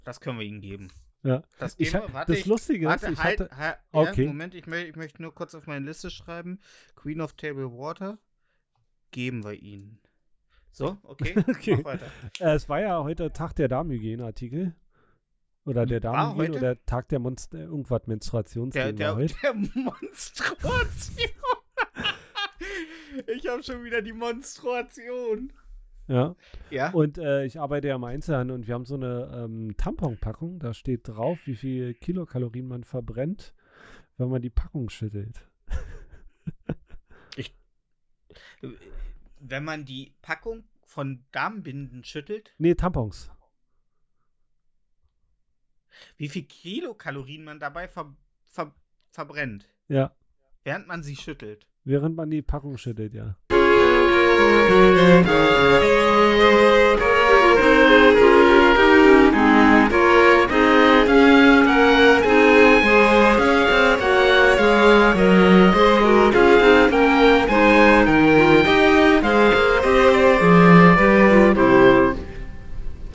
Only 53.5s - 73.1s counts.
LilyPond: <<
  \new Staff \with { instrumentName = "oboe" } { \time 4/4 \tempo 4 = 103 cis''2. f''4 | dis''2 cis''4 c''4 | ais'2 gis'4 cis''4 | dis''4 f''4 fis''4 gis''4~ |
gis''4 f''4 fis''4 f''4 | dis''2 f''4 g''4 | gis''4 g''2 f''4 | dis''8 d''2~ d''8 c''4 | }
  \new Staff \with { instrumentName = "violin" } { \time 4/4 gis'4 ais'4. c''8 cis''4~ | cis''4 c''4 ais'4. gis'8~ | gis'8 g'16 f'16 g'4 dis'4 ais'4 | gis'2 ais'4 gis'4 |
c''4 cis''2.~ | cis''4 c''8 ais'8 gis'4 ais'4 | c''4 ais'4 dis''4 c''4~ | c''2 b'4 g'4 | }
  \new Staff \with { instrumentName = "clarinet" } { \time 4/4 f'2 fis'4 gis'4~ | gis'2~ gis'8 g'16 f'16 dis'4 | f'4 dis'8 cis'8 c'4 f'4 | dis'4 cis'2 dis'4 |
gis'2 fis'4 gis'4 | ais'4 gis'8 fis'8 f'8 dis'8 cis'4 | dis'4. f'8 g'4 gis'4 | g'4 gis'4 g'8 f'8 e'4 | }
  \new Staff \with { instrumentName = "cello" } { \time 4/4 cis'8 b8 ais8 gis8 fis8 f8 dis8 cis8 | gis2 ais4 c'4 | cis'4 dis'4 gis4 ais4 | c'4 cis'4 ais4 c'4 |
gis4 cis'8 c'8 ais4 gis4 | fis4 gis4 cis'8 c'8 ais4 | gis4 dis4 dis'4 gis8 ais8 | c'4 f4 g4 c4 | }
>>